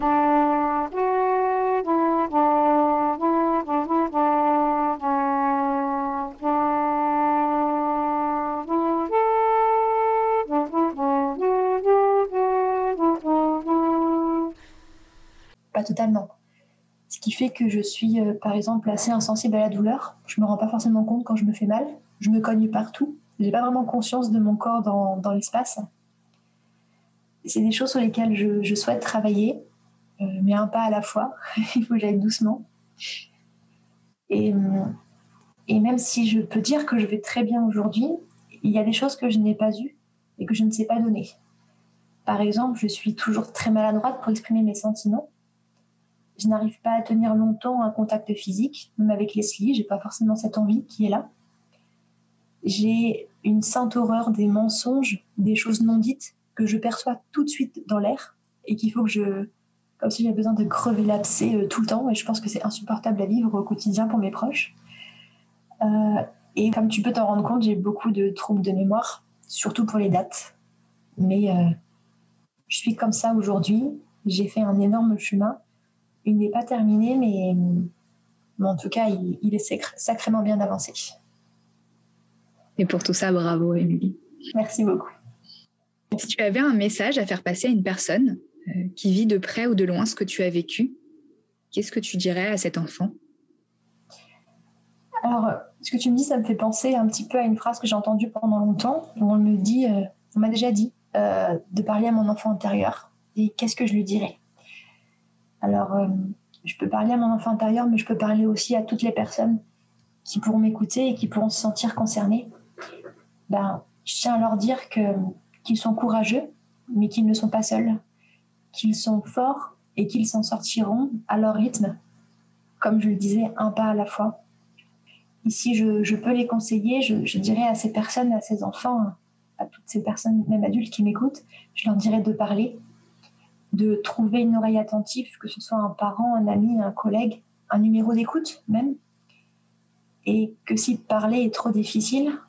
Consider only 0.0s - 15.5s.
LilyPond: \new Staff \with { instrumentName = "saxophone" } { \time 4/4 \tempo 4 = 132 d'2 fis'2 | e'4 d'2 e'4 | d'8 e'8 d'2 cis'4~ | cis'2 d'2~ |
d'2. e'4 | a'2. d'8 e'8 | cis'4 fis'4 g'4 fis'4~ | fis'8 e'8 dis'4 e'2 | }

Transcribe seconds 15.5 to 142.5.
pas totalement. Ce qui fait que je suis, euh, par exemple, assez insensible à la douleur. Je me rends pas forcément compte quand je me fais mal. Je me cogne partout. J'ai pas vraiment conscience de mon corps dans, dans l'espace. C'est des choses sur lesquelles je, je souhaite travailler, euh, mais un pas à la fois. Il faut que j'aille doucement. Et, et même si je peux dire que je vais très bien aujourd'hui, il y a des choses que je n'ai pas eues et que je ne sais pas donner. Par exemple, je suis toujours très maladroite pour exprimer mes sentiments. Je n'arrive pas à tenir longtemps un contact physique, même avec Leslie, j'ai pas forcément cette envie qui est là. J'ai une sainte horreur des mensonges, des choses non dites que je perçois tout de suite dans l'air et qu'il faut que je, comme si j'avais besoin de crever l'abcès euh, tout le temps et je pense que c'est insupportable à vivre au quotidien pour mes proches. Euh, et comme tu peux t'en rendre compte, j'ai beaucoup de troubles de mémoire, surtout pour les dates. Mais euh, je suis comme ça aujourd'hui. J'ai fait un énorme chemin. Il n'est pas terminé, mais, en tout cas, il, est sacrément bien avancé. Et pour tout ça, bravo, Émilie. Merci beaucoup. Si tu avais un message à faire passer à une personne euh, qui vit de près ou de loin ce que tu as vécu, qu'est-ce que tu dirais à cet enfant? Alors, ce que tu me dis, ça me fait penser un petit peu à une phrase que j'ai entendue pendant longtemps, où on me dit, euh, on m'a déjà dit euh, de parler à mon enfant intérieur. Et qu'est-ce que je lui dirais? Alors, euh, je peux parler à mon enfant intérieur, mais je peux parler aussi à toutes les personnes qui pourront m'écouter et qui pourront se sentir concernées. Ben, je tiens à leur dire qu'ils sont courageux, mais qu'ils ne sont pas seuls, qu'ils sont forts et qu'ils s'en sortiront à leur rythme, comme je le disais, un pas à la fois. Ici, je, peux les conseiller, je, je, dirais à ces personnes, à ces enfants, à toutes ces personnes, même adultes qui m'écoutent, je leur dirais de parler, de trouver une oreille attentive, que ce soit un parent, un ami, un collègue, un numéro d'écoute même. Et que si parler est trop difficile,